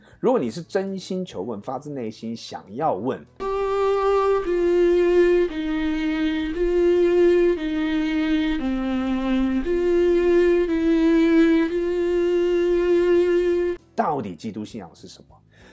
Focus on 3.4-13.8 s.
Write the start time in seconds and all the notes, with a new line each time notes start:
3.40 G4
4.45 F4
5.49 D#4
6.55 F4
7.57 D#4
8.59 C4
9.64 F4
10.67 E4
11.69 F4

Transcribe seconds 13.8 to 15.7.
到底基督信仰是什么？